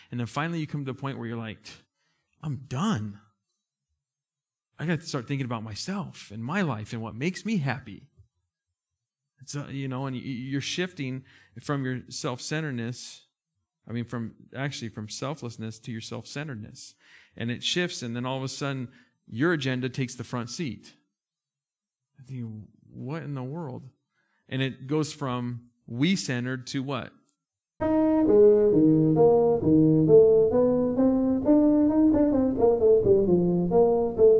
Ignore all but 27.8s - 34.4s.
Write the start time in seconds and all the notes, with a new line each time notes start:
27.80 D#4
28.27 G#3
28.72 D#3
29.15 A#3
29.62 D#3
30.07 A3
30.51 B3
30.96 C4
31.45 D4
31.89 D#4
32.13 D4
32.32 C4
32.58 A#3
32.79 A3
33.04 G3
33.27 F3
33.70 A#3
34.17 A3